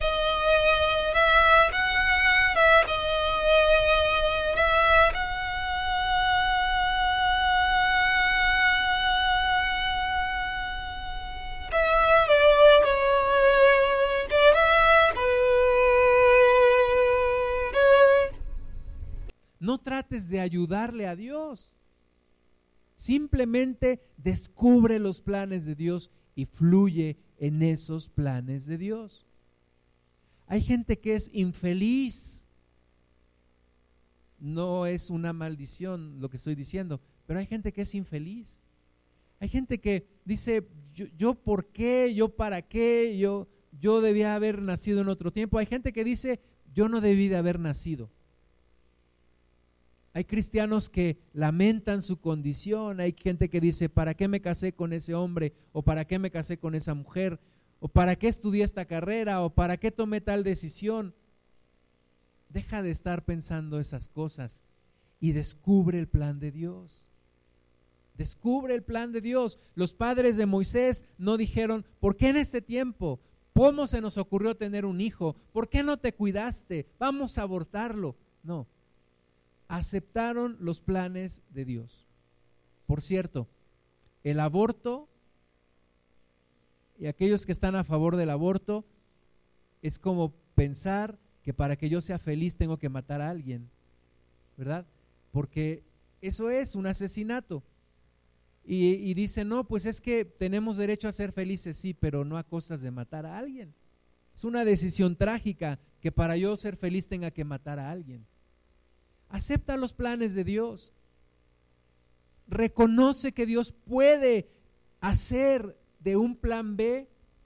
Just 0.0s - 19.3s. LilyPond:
\new Staff \with { instrumentName = "violin" } { \time 4/4 \tempo 4 = 105 dis''2 e''4 fis''4~ | fis''8 e''8 dis''2. | e''4 fis''2.~ | fis''1~ |
fis''1~ | fis''8 e''4 d''4 cis''4.~ | cis''4 d''8 e''4 b'4.~ | b'2. cis''4 | }